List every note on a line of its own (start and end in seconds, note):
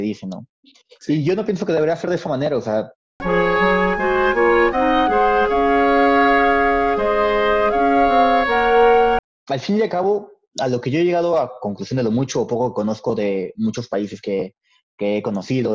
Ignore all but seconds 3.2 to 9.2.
3.20 3.59 F3
3.20 3.98 G#4
3.20 3.95 C#5
3.20 4.71 G#5
3.59 3.96 F#3
3.97 4.33 G#3
3.97 4.34 F#4
3.97 4.35 C5
4.33 4.70 A#3
4.33 4.72 F4
4.33 4.71 C#5
4.71 5.08 C4
4.71 5.07 D#4
4.71 5.09 D#5
4.71 5.46 F#5
5.07 5.46 G#3
5.07 8.45 G#4
5.07 5.48 C5
5.48 6.97 C#4
5.48 6.97 C#5
5.48 6.98 F5
6.97 7.72 G#3
6.97 7.71 C5
6.97 7.70 D#5
7.70 8.08 C#4
7.70 9.19 C#5
7.70 8.45 F5
8.08 8.45 C4
8.46 9.19 A#3
8.46 9.19 A#4
8.46 9.19 F#5